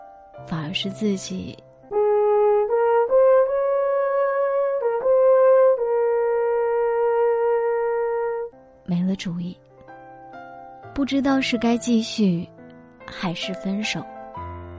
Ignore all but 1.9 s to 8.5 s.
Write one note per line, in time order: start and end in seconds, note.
1.91 2.68 G#4
2.68 3.07 A#4
3.09 3.46 C5
3.46 4.81 C#5
4.81 5.01 A#4
5.01 5.77 C5
5.77 8.50 A#4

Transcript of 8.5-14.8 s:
没了主意，不知道是该继续，还是分手。